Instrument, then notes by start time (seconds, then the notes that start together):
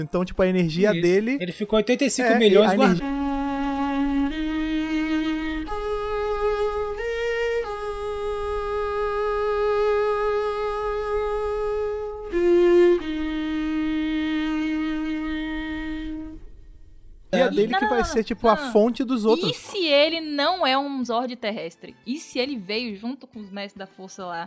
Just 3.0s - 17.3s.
viola
3.00 C#4
4.30 D#4
5.67 G#4
6.98 A#4
7.64 G#4
12.32 F4
13.00 D#4